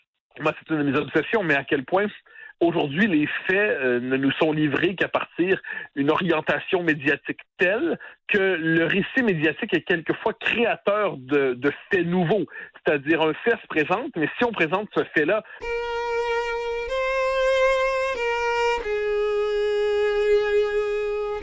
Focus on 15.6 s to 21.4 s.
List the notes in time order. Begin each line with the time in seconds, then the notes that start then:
15.61 A#4
16.88 C5
18.15 A#4
18.83 G#4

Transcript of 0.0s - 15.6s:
moi c'est une de mes obsessions, mais à quel point Aujourd'hui, les faits euh, ne nous sont livrés qu'à partir d'une orientation médiatique telle que le récit médiatique est quelquefois créateur de, de faits nouveaux. C'est-à-dire un fait se présente, mais si on présente ce fait-là